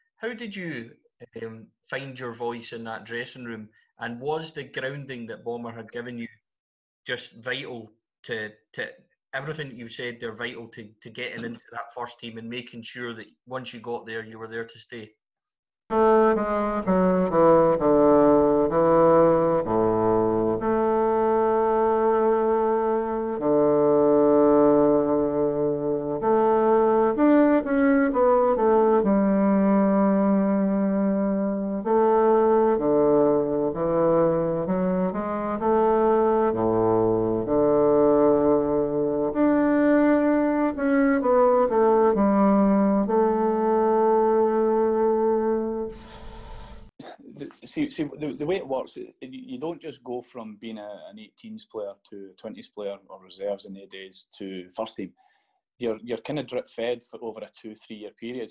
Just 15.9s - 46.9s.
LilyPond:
\new Staff \with { instrumentName = "bassoon" } { \time 4/4 \tempo 4 = 64 a8 gis8 fis8 e8 d4 e4 | a,4 a2. | d2. a4 | d'8 cis'8 b8 a8 g2~ |
g4 a4 d4 e4 | fis8 gis8 a4 a,4 d4~ | d4 d'4. cis'8 b8 a8 | g4 a2. | }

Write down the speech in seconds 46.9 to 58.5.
see, see the, the way it works, you don't just go from being a, an 18s player to a 20s player or reserves in the days to first team. You're, you're kind of drip fed for over a two, three year period.